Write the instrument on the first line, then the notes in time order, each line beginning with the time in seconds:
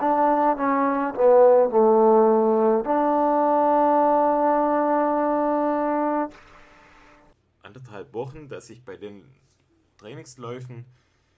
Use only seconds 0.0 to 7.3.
trombone
0.00 D4
0.56 C#4
1.14 B3
1.69 A3
2.84 D4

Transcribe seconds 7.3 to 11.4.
anderthalb Wochen, dass ich bei den Trainingsläufen